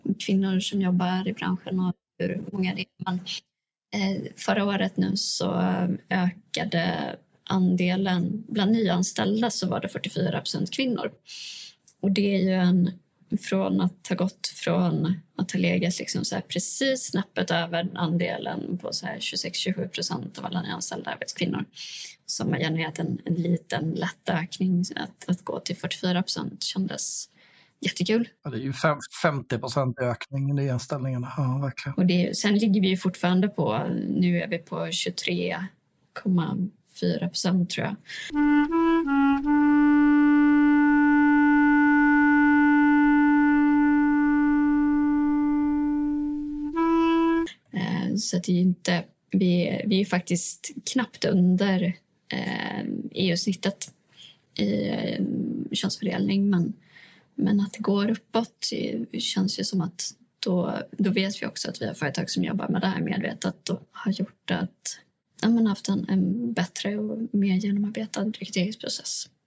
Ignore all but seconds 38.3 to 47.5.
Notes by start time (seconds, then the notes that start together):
38.30 D4
38.68 E4
39.03 C#4
39.41 D4
46.73 E4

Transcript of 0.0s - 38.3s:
kvinnor som jobbar i branschen och hur många det är. Men eh, förra året nu så ökade andelen bland nyanställda så var det 44 procent kvinnor. Och det är ju en från att ha gått från att ha legat liksom så precis snäppet över andelen på 26-27 procent av alla nyanställda arbetskvinnor som har genererat en, en liten lätt ökning. Att, att gå till 44 procent kändes jättekul. Ja, det är ju 50 procent ökning i nyanställningarna. Ja, verkligen. Och det, sen ligger vi ju fortfarande på, nu är vi på 23,4 procent tror jag.